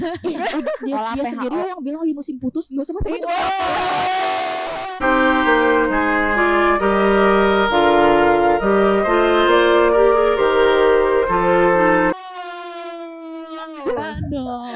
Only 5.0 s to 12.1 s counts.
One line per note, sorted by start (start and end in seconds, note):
5.00 5.44 C4
5.00 6.33 D#4
5.00 5.87 G4
5.00 6.36 C5
5.45 5.89 A#3
5.89 6.79 G#3
5.89 6.80 G#4
6.34 6.78 F4
6.34 6.79 D5
6.78 7.69 G3
6.78 7.68 G4
6.78 9.03 A#4
6.78 7.69 D#5
7.69 8.58 D3
7.69 8.60 F4
7.69 8.59 F5
8.59 9.05 G3
8.59 9.06 G4
8.59 9.49 D#5
9.03 9.46 A3
9.03 9.94 F4
9.03 9.92 C5
9.46 10.36 A#3
9.46 10.37 D5
9.92 10.14 G4
9.92 11.26 A#4
10.14 10.36 G#4
10.36 11.27 D#3
10.36 11.25 G4
10.36 12.12 C5
11.28 12.12 F3
11.28 11.73 F4
11.28 12.12 A4
11.73 12.12 D#4